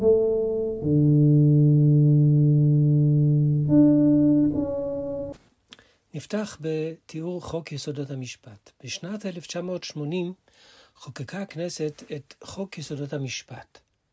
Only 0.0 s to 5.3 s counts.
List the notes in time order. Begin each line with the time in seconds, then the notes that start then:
0.00 A3
0.82 D3
3.68 D4
4.54 C#4